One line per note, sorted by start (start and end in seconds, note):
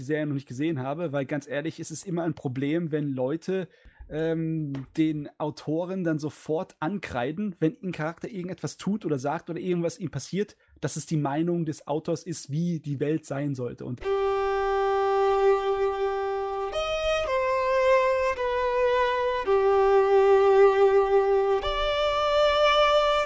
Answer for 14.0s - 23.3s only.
14.03 16.72 G4
16.72 17.27 D#5
17.27 18.36 C5
18.36 19.45 B4
19.45 21.62 G4
21.62 23.25 D5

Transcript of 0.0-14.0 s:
die Serie noch nicht gesehen habe, weil ganz ehrlich, ist es immer ein Problem, wenn Leute ähm, den Autoren dann sofort ankreiden, wenn ein Charakter irgendetwas tut oder sagt oder irgendwas ihm passiert, dass es die Meinung des Autors ist, wie die Welt sein sollte und